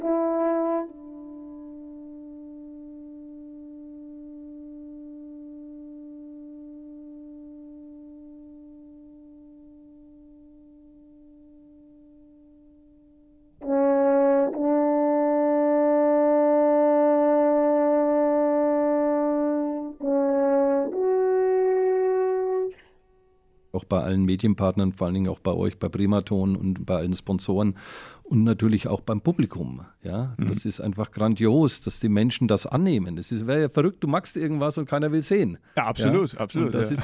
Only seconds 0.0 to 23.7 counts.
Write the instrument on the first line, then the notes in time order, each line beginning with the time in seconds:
horn
0.00 E4
0.88 D4
13.61 C#4
14.53 D4
20.00 C#4
20.92 F#4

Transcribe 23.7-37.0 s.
auch bei allen Medienpartnern, vor allen Dingen auch bei euch, bei Primaton und bei allen Sponsoren und natürlich auch beim Publikum. Ja, mhm. das ist einfach grandios, dass die Menschen das annehmen. Es wäre ja verrückt, du machst irgendwas und keiner will sehen. Ja, absolut, ja? absolut. Und das ja. ist